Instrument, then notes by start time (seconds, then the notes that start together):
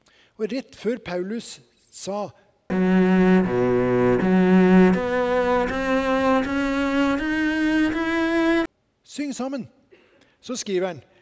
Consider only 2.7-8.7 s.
cello
2.70 F#3
3.44 B2
4.21 F#3
4.94 B3
5.69 C4
6.45 C#4
7.18 D#4
7.93 E4